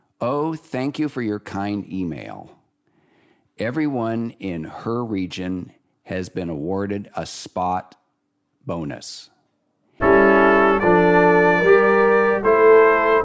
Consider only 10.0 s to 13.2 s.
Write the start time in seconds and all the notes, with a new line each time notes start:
10.00 G3 C#4 E4 A4
10.79 F3 D4 A4 D5
11.58 G3 A#4
11.65 G4
12.43 A3 E4 A4 C5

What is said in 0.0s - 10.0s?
Oh, thank you for your kind email. Everyone in her region has been awarded a spot bonus.